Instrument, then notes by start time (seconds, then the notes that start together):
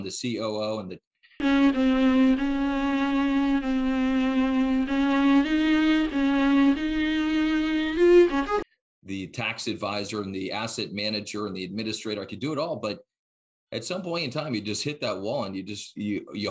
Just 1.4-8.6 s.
viola
1.40 C#4
1.73 C4
2.37 C#4
3.61 C4
4.87 C#4
5.44 D#4
6.12 C#4
6.76 D#4
7.97 F4
8.29 C#4
8.46 G#4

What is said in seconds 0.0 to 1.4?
the COO and the